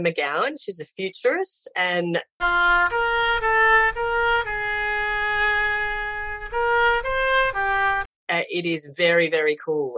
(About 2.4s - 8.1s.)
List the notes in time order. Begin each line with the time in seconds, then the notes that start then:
2.40 F4
2.90 A#4
3.41 A4
3.95 A#4
4.44 G#4
6.52 A#4
7.03 C5
7.53 G4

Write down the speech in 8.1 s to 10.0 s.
uh, it is very, very cool.